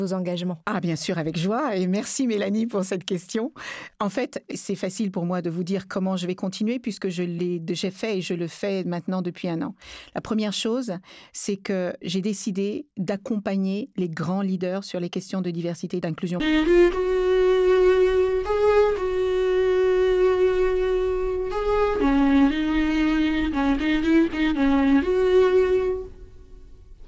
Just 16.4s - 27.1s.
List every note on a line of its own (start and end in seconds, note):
16.40 16.65 D#4
16.65 16.91 F4
16.92 18.44 F#4
18.45 18.96 G#4
18.97 21.51 F#4
21.51 22.00 G#4
22.00 22.50 C#4
22.50 23.52 D#4
23.52 23.78 C#4
23.79 24.02 D#4
24.02 24.28 E4
24.33 24.55 D#4
24.55 25.02 C#4
25.02 26.04 F#4